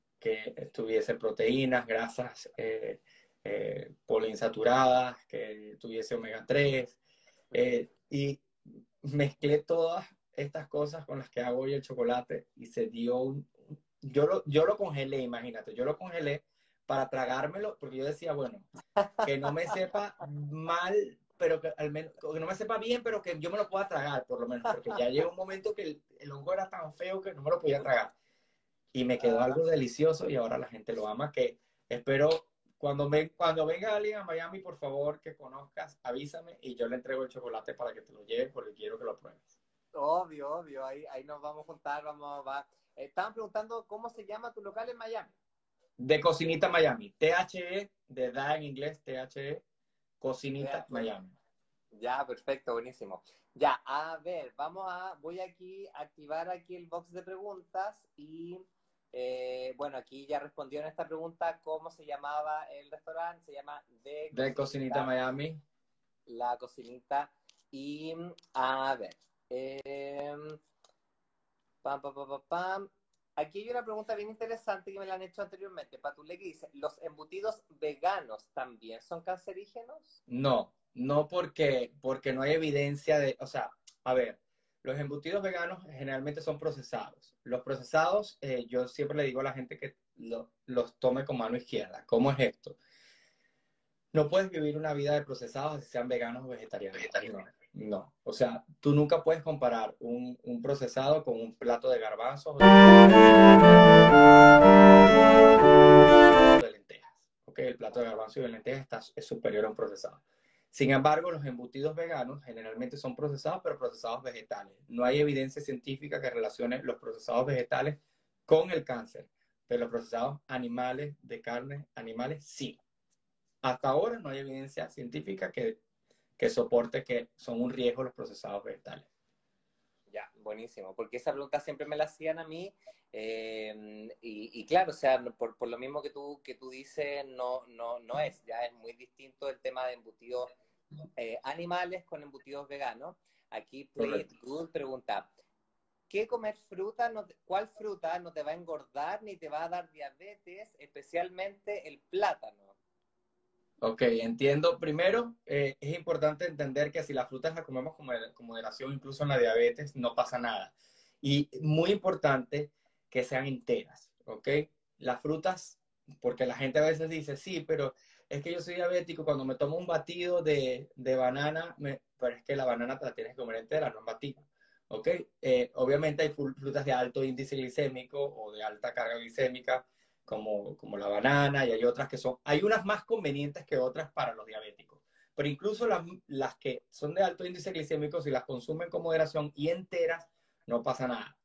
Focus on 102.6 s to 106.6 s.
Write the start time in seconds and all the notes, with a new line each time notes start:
102.60 G3 G4 A#4 D5
102.86 F4
103.08 A3 E4 A4 C#5
103.35 G3
103.60 F3 A3 D5
103.84 E3
104.09 D3 D4 F5
104.60 G3 A#4 E5
105.07 A3 C#4 A4
105.61 D3 F#4 D5
106.08 D4 F4
106.33 C4 E4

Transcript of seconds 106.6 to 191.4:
de lentejas. ¿ok? El plato de garbanzos y de lentejas está, es superior a un procesado. Sin embargo, los embutidos veganos generalmente son procesados, pero procesados vegetales. No hay evidencia científica que relacione los procesados vegetales con el cáncer, pero los procesados animales, de carne, animales, sí. Hasta ahora no hay evidencia científica que, que soporte que son un riesgo los procesados vegetales. Ya, buenísimo, porque esa pregunta siempre me la hacían a mí eh, y, claro, o sea, por, lo mismo que tú, que tú dices, no, no, no es, ya es muy distinto el tema de embutidos eh, animales con embutidos veganos. Aquí Play Good pregunta, ¿qué comer fruta, cuál fruta no te va a engordar ni te va a dar diabetes, especialmente el plátano? Ok, entiendo. Primero, eh, es importante entender que si las frutas las comemos con moderación, incluso en la diabetes, no pasa nada. Y muy importante que sean enteras, ¿ok? Las frutas, porque la gente a veces dice, sí, pero es que yo soy diabético, cuando me tomo un batido de, banana, me, pero es que la banana te la tienes que comer entera, no en batido. ¿Ok? Eh, obviamente hay frutas de alto índice glicémico o de alta carga glicémica, como, como la banana, y hay otras que son, hay unas más convenientes que otras para los diabéticos. Pero incluso las, las que son de alto índice glicémico, si las consumen con moderación y enteras, no pasa nada.